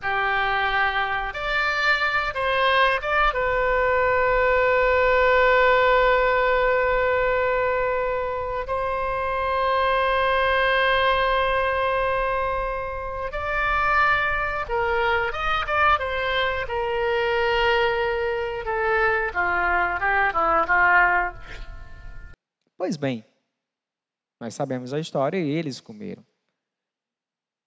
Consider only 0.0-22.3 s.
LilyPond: \new Staff \with { instrumentName = "oboe" } { \time 4/4 \tempo 4 = 90 g'2 d''4. c''8~ | c''8 d''8 b'2.~ | b'1~ | b'4 c''2.~ |
c''1 | d''2 ais'4 dis''8 d''8 | c''4 ais'2. | a'4 f'4 g'8 e'8 f'4 | }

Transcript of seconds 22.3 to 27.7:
Pois bem, nós sabemos a história e eles comeram.